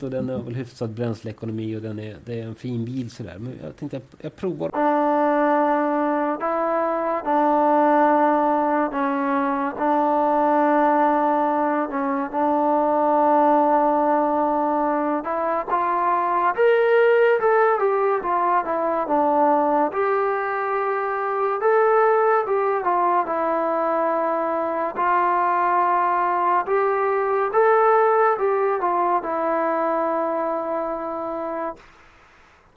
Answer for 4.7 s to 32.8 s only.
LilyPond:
\new Staff \with { instrumentName = "trombone" } { \time 4/4 \tempo 4 = 71 d'2 e'4 d'4~ | d'4 cis'4 d'2~ | d'8 cis'8 d'2.~ | d'8 e'8 f'4 ais'4 a'8 g'8 |
f'8 e'8 d'4 g'2 | a'4 g'8 f'8 e'2 | f'2 g'4 a'4 | g'8 f'8 e'2. | }